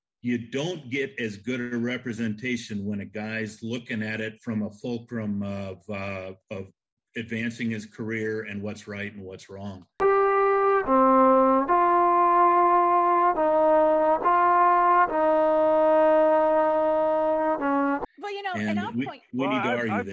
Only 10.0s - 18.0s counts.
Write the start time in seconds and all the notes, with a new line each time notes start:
10.00 G4
10.86 C4
11.67 F4
13.35 D#4
14.24 F4
15.08 D#4
17.59 C#4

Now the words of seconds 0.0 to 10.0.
You don't get as good a representation when a guy's looking at it from a fulcrum of uh, of advancing his career and what's right and what's wrong.